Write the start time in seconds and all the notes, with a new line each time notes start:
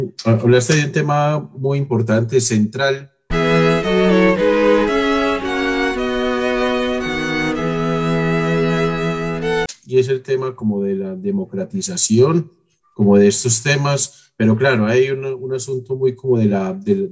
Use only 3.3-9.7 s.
3.30 E3 B3 G#4 E5
3.83 F#3 F#4 A4 D#5
4.09 E4 C#5
4.35 G#3 D#4 G#4 B4
4.87 C#4 E5
5.41 A#3 F#4 F#5
5.94 B3 D#5
7.00 D#3 F#5
7.55 E3 G#4 E5
9.41 A4 F#5